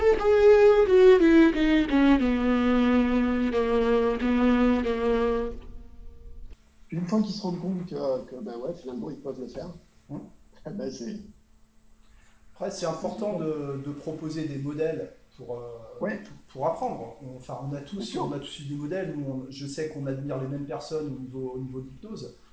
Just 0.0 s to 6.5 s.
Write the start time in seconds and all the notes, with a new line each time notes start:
0.00 A4
0.19 G#4
0.86 F#4
1.19 E4
1.53 D#4
1.89 C#4
2.19 B3
3.52 A#3
4.21 B3
4.84 A#3